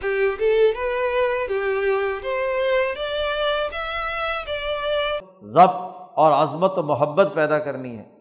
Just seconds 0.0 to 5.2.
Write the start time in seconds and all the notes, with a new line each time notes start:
0.01 G4
0.38 A4
0.74 B4
1.47 G4
2.22 C5
2.95 D5
3.71 E5
4.46 D5